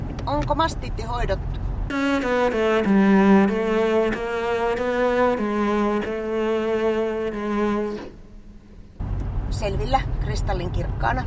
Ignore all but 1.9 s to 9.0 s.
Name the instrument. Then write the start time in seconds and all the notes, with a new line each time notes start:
cello
1.90 C#4
2.22 B3
2.52 A3
2.85 G3
3.48 A3
4.13 A#3
4.77 B3
5.37 G#3
6.05 A3
7.32 G#3